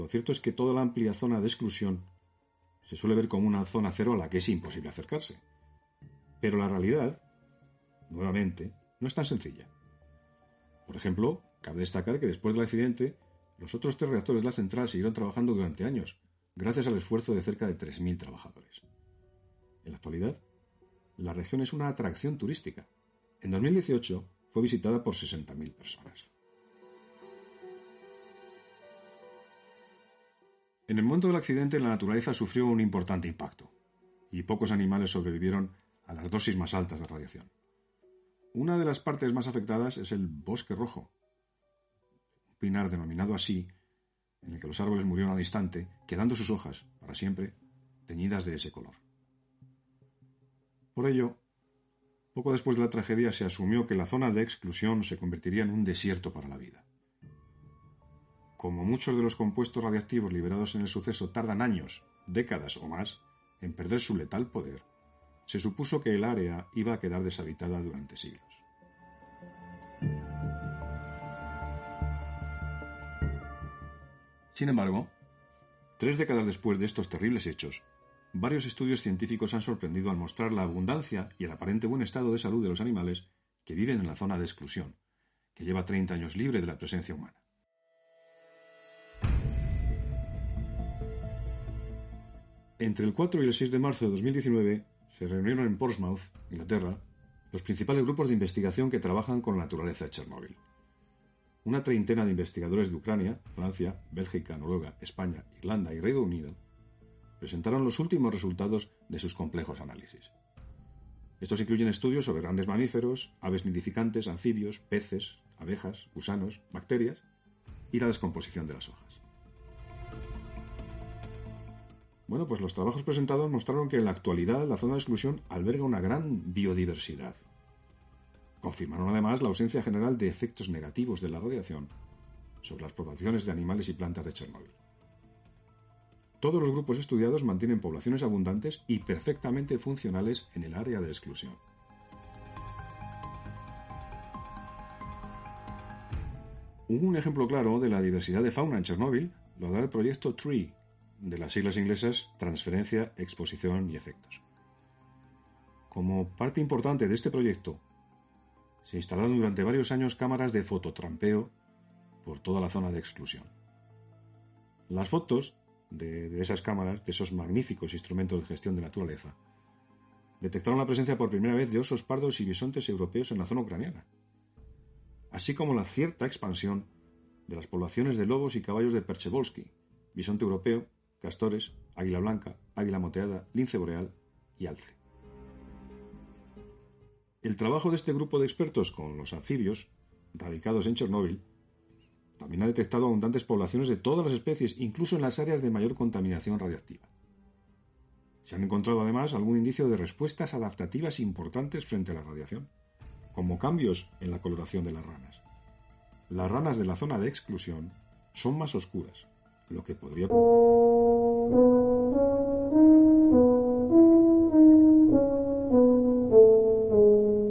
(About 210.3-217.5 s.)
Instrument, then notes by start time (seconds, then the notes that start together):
tuba
210.30 A#3
211.52 B3
212.11 C#4
212.70 D#4
213.31 B3
213.89 E4
214.48 D#4
215.11 C#4
215.70 B3
216.30 A3
216.89 G#3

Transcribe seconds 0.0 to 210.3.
lo cierto es que toda la amplia zona de exclusión se suele ver como una zona cero a la que es imposible acercarse. Pero la realidad, nuevamente, no es tan sencilla. Por ejemplo, cabe destacar que después del accidente, los otros tres reactores de la central siguieron trabajando durante años, gracias al esfuerzo de cerca de 3.000 trabajadores. En la actualidad, la región es una atracción turística. En 2018 fue visitada por 60.000 personas. En el momento del accidente, la naturaleza sufrió un importante impacto, y pocos animales sobrevivieron a las dosis más altas de radiación. Una de las partes más afectadas es el bosque rojo, un pinar denominado así, en el que los árboles murieron al instante, quedando sus hojas, para siempre, teñidas de ese color. Por ello, poco después de la tragedia se asumió que la zona de exclusión se convertiría en un desierto para la vida. Como muchos de los compuestos radiactivos liberados en el suceso tardan años, décadas o más en perder su letal poder, se supuso que el área iba a quedar deshabitada durante siglos. Sin embargo, tres décadas después de estos terribles hechos, varios estudios científicos han sorprendido al mostrar la abundancia y el aparente buen estado de salud de los animales que viven en la zona de exclusión, que lleva 30 años libre de la presencia humana. Entre el 4 y el 6 de marzo de 2019 se reunieron en Portsmouth, Inglaterra, los principales grupos de investigación que trabajan con la naturaleza de Chernóbil. Una treintena de investigadores de Ucrania, Francia, Bélgica, Noruega, España, Irlanda y Reino Unido presentaron los últimos resultados de sus complejos análisis. Estos incluyen estudios sobre grandes mamíferos, aves nidificantes, anfibios, peces, abejas, gusanos, bacterias y la descomposición de las hojas. Bueno, pues los trabajos presentados mostraron que en la actualidad la zona de exclusión alberga una gran biodiversidad. Confirmaron además la ausencia general de efectos negativos de la radiación sobre las poblaciones de animales y plantas de Chernóbil. Todos los grupos estudiados mantienen poblaciones abundantes y perfectamente funcionales en el área de exclusión. Un ejemplo claro de la diversidad de fauna en Chernóbil lo da el proyecto TREE, de las siglas inglesas Transferencia, Exposición y Efectos. Como parte importante de este proyecto, se instalaron durante varios años cámaras de fototrampeo por toda la zona de exclusión. Las fotos de, de, esas cámaras, de esos magníficos instrumentos de gestión de naturaleza, detectaron la presencia por primera vez de osos pardos y bisontes europeos en la zona ucraniana, así como la cierta expansión de las poblaciones de lobos y caballos de Perchevolsky, bisonte europeo castores, águila blanca, águila moteada, lince boreal y alce. El trabajo de este grupo de expertos con los anfibios, radicados en Chernóbil, también ha detectado abundantes poblaciones de todas las especies, incluso en las áreas de mayor contaminación radiactiva. Se han encontrado además algún indicio de respuestas adaptativas importantes frente a la radiación, como cambios en la coloración de las ranas. Las ranas de la zona de exclusión son más oscuras, lo que podría